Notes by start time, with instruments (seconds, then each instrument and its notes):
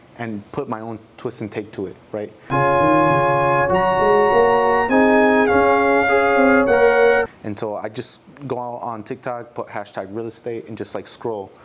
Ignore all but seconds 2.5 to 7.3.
2.50 tuba C#3, trombone F4, horn C#5, trumpet G#5
2.79 tuba D#3
3.08 tuba C#3
3.68 tuba F#3, trombone F#4, trumpet A#5
3.99 tuba G#3
4.32 tuba A#3
4.88 tuba C4, trombone D#4, horn G#4, trumpet G#5
5.47 trombone C#4, tuba C#4, trumpet F5
6.06 trombone G#4, horn C#5
6.35 tuba C4
6.66 tuba A#3, trombone A#4, trumpet F#5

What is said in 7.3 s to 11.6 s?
And so I just go on TikTok, put hashtag real estate, and just like scroll,